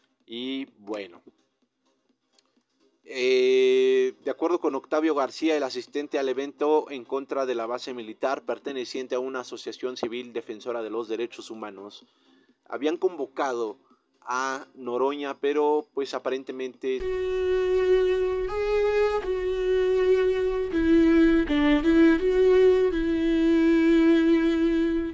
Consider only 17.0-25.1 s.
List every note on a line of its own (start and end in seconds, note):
17.00 18.48 F#4
18.48 19.22 G#4
19.23 20.71 F#4
20.72 21.46 E4
21.48 21.83 D4
21.83 22.19 E4
22.19 22.92 F#4
22.92 25.13 E4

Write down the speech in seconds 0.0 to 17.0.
y bueno. Eh, de acuerdo con Octavio García, el asistente al evento en contra de la base militar perteneciente a una asociación civil defensora de los derechos humanos, habían convocado a Noroña, pero pues aparentemente